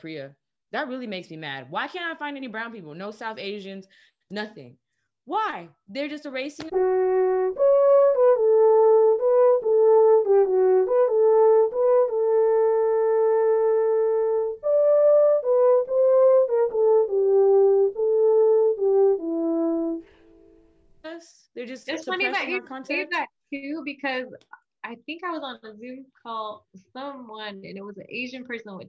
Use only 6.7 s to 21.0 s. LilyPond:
\new Staff \with { instrumentName = "horn" } { \time 4/4 \tempo 4 = 144 fis'2 cis''4. b'8 | a'2 b'4 a'4~ | a'8 g'8 fis'4 b'8 a'4. | b'4 a'2.~ |
a'2. d''4~ | d''4 b'4 c''4. ais'8 | a'4 g'2 a'4~ | a'4 g'4 e'2 | }